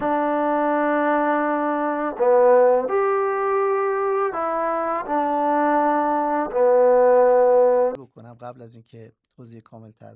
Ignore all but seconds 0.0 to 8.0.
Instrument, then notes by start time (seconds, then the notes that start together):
trombone
0.00 D4
2.18 B3
2.88 G4
4.32 E4
5.05 D4
6.51 B3